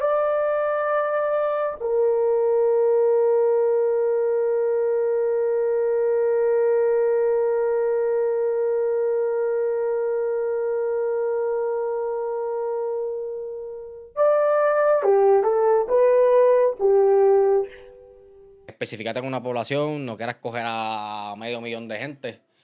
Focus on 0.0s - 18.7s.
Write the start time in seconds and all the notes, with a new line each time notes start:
0.00 D5
1.80 A#4
14.15 D5
15.02 G4
15.43 A4
15.88 B4
16.79 G4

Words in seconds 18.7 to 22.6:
especificate en una población, no quieras coger a medio millón de gente.